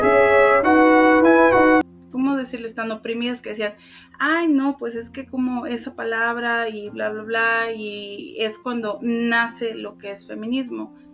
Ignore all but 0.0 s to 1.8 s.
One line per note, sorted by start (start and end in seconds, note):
0.00 0.62 C#4
0.00 0.60 G#4
0.00 0.64 C#5
0.00 0.62 E5
0.62 1.20 D#4
0.62 1.23 F#4
0.62 1.81 B4
0.62 1.23 F#5
1.20 1.50 E4
1.20 1.51 E4
1.20 1.52 G#5
1.51 1.81 D#4
1.51 1.81 F#4
1.51 1.81 F#5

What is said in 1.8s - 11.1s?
¿cómo decirles?, tan oprimidas que decían, ay, no, pues es que como esa palabra y bla, bla, bla, y es cuando nace lo que es feminismo